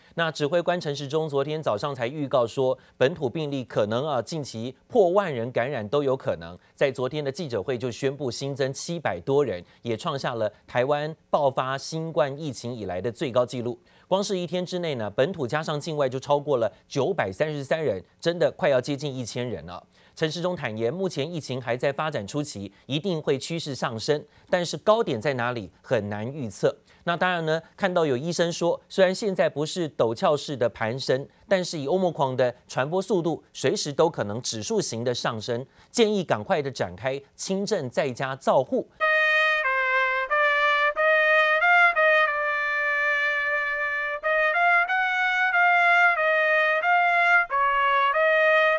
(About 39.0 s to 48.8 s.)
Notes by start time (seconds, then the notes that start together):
39.00 D#5
39.63 C5
40.29 D5
40.96 D#5
41.61 F5
41.95 D#5
42.26 D5
44.23 D#5
44.53 F5
44.88 F#5
45.52 F5
46.16 D#5
46.81 F5
47.50 C#5
48.13 D#5